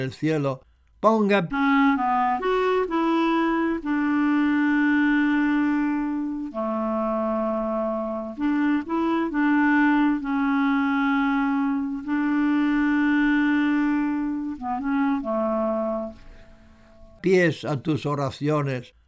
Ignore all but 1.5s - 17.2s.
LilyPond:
\new Staff \with { instrumentName = "clarinet" } { \time 4/4 \tempo 4 = 131 cis'4 b4 fis'4 e'4~ | e'4 d'2.~ | d'2. a4~ | a2. d'4 |
e'4 d'2 cis'4~ | cis'2. d'4~ | d'1~ | d'8 b8 cis'4 a2 | }